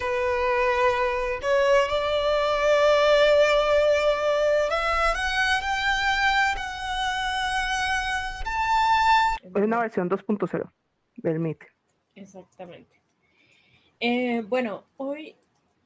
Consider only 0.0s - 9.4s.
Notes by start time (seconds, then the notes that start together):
0.00 B4
1.42 C#5
1.88 D5
4.70 E5
5.14 F#5
5.61 G5
6.56 F#5
8.45 A5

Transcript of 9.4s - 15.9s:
Es, una versión 2.0 del Meet. Exactamente. Eh, bueno, hoy